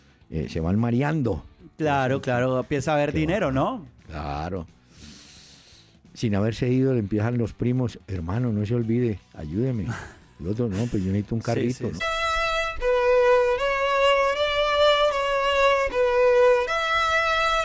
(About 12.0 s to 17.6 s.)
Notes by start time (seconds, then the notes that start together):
12.00 E5
12.80 B4
13.58 C#5
14.36 D5
15.11 C#5
15.91 B4
16.67 E5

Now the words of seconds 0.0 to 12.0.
Eh, se van mareando. Claro, claro, empieza a haber dinero, ¿no? Claro. Sin haberse ido, le empiezan los primos, hermano, no se olvide, ayúdeme. El otro, no, pues yo necesito un carrito, ¿no?